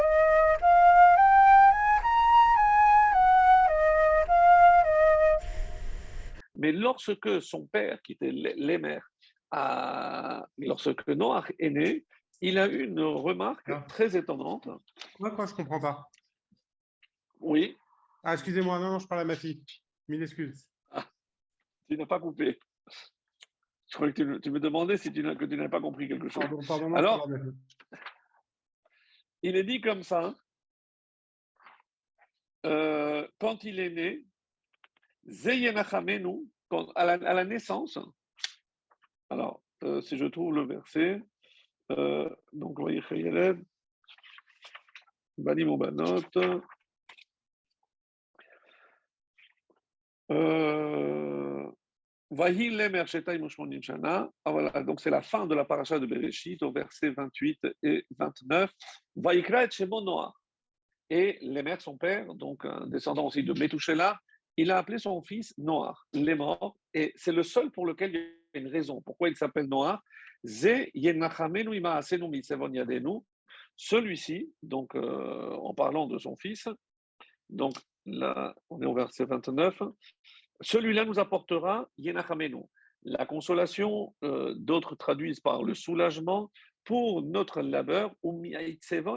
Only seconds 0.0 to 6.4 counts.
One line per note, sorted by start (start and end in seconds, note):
0.00 0.57 D#5
0.61 1.16 F5
1.16 1.71 G5
1.71 1.99 G#5
2.02 2.56 A#5
2.56 3.12 G#5
3.13 3.67 F#5
3.67 4.24 D#5
4.27 4.83 F5
4.83 5.40 D#5